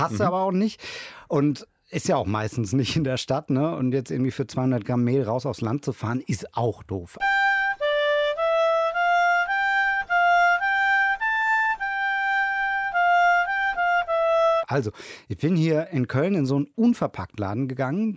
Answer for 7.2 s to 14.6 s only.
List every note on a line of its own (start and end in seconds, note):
7.20 7.76 G5
7.79 8.36 D5
8.36 8.93 E5
8.93 9.46 F5
9.46 10.04 G5
10.08 10.59 F5
10.59 11.16 G5
11.19 11.76 A5
11.79 12.92 G5
12.92 13.46 F5
13.46 13.74 G5
13.75 14.03 F5
14.06 14.63 E5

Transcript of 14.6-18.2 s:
Also, ich bin hier in Köln in so einen Unverpacktladen gegangen.